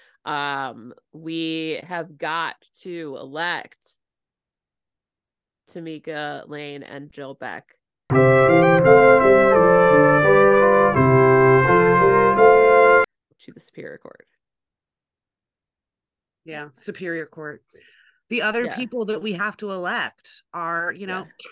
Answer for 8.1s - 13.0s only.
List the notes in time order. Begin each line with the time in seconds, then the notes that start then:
8.10 C3 G4 C5 E5
8.47 E3 F5
8.62 G5
8.82 A3 C4 F5
9.20 G3 E5
9.50 F3 A4 D5
9.90 D3
10.22 G3 G4 B4
10.60 F4
10.93 C3 E4 G4 C5
11.65 F3 F4 A4
11.99 G3 A#4
12.36 A3 C5 F5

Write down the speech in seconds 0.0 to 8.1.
um we have got to elect timika lane and jill beck